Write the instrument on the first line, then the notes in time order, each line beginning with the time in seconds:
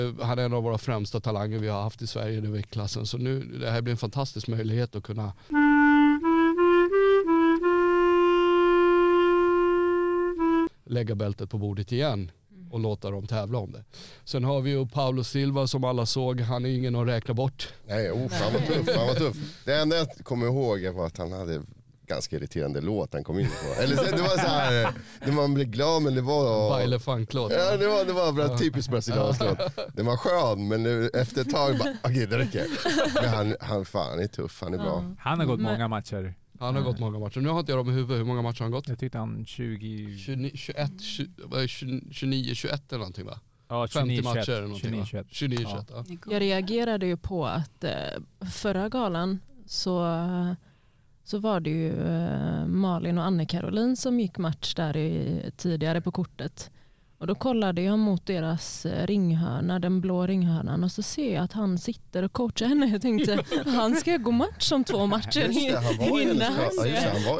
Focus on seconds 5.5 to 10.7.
clarinet
5.50 D4
6.20 E4
6.54 F4
6.89 G4
7.23 E4
7.59 F4
10.36 E4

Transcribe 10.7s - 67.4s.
lägga bältet på bordet igen och låta dem tävla om det. Sen har vi ju Paolo Silva som alla såg, han är ingen att räkna bort. Nej, oh, fan vad tuff, fan vad tuff. Det enda jag kommer ihåg var att han hade ganska irriterande låt han kom in på. Eller så- det var så här, man blev glad men det var... Baile funk-låt. Ja det var, det var bra, typiskt brasiliansk låt. Den var skön men nu, efter ett tag bara, okej det räcker. Men han, han, fan, han är tuff, han är bra. Han har gått Men- många matcher. Han har gått många matcher. Nu har inte jag dem i huvudet, hur många matcher har han gått? Jag tyckte han 20... 29, 21, 20, vad är det, 29, 21 eller någonting va? Ja, 50 29, matcher 21. eller någonting 29, va? 21. 29, Ja. 21 ja. Jag reagerade ju på att eh, förra galan så, så var det ju eh, Malin och Anne-Caroline som gick match där i, tidigare på kortet. Och då kollade jag mot deras eh, ringhörna, den blå ringhörnan och så ser jag att han sitter och coachar henne. Jag tänkte, han ska gå match om två matcher innan.